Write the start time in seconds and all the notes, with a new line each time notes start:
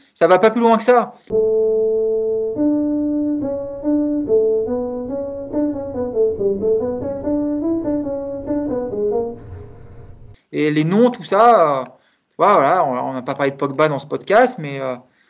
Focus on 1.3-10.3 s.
1.30 A3
2.55 D4
3.41 C#4
3.83 D4
4.27 A3
4.66 B3
5.08 C#4
5.53 D4
5.73 C#4
5.94 B3
6.13 A3
6.38 G3
6.60 A3
6.79 B3
7.01 C#4
7.23 D4
7.61 E4
7.84 D4
8.03 C#4
8.46 D4
8.69 B3
8.90 G#3
9.11 A#3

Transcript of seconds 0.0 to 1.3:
Ça va pas plus loin que ça.